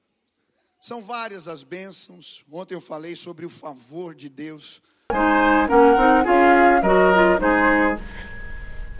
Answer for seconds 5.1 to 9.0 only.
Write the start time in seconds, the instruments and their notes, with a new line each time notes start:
5.10 bassoon G#3, clarinet D#4, oboe C5, flute G#5
5.67 bassoon A#3, clarinet C#4, oboe A#4, flute F#5
5.96 bassoon C4, clarinet D#4
6.23 bassoon C#4, clarinet F4, oboe G#4, flute F5
6.82 bassoon F#3, clarinet F#4, oboe A#4, flute D#5
7.14 clarinet F4
7.37 bassoon G#3, clarinet D#4, oboe G#4, flute C5